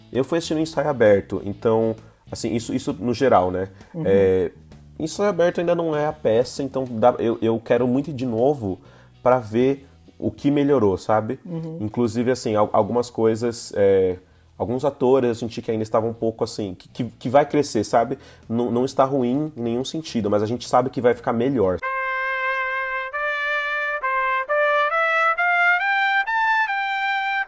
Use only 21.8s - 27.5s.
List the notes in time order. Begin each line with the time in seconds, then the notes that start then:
21.82 C5
23.12 D5
24.02 C5
24.48 D5
24.90 E5
25.37 F5
25.79 G5
26.26 A5
26.67 G5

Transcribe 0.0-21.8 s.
Eu fui assistir no ensaio aberto, então, assim, isso, isso no geral, né? Uhum. É, Ensaio aberto ainda não é a peça, então dá- eu, eu quero muito ir de novo pra ver o que melhorou, sabe? Uhum. Inclusive, assim, al- algumas coisas. é, Alguns atores eu senti que ainda estavam um pouco assim, que, que, que vai crescer, sabe? Não, não está ruim em nenhum sentido, mas a gente sabe que vai ficar melhor,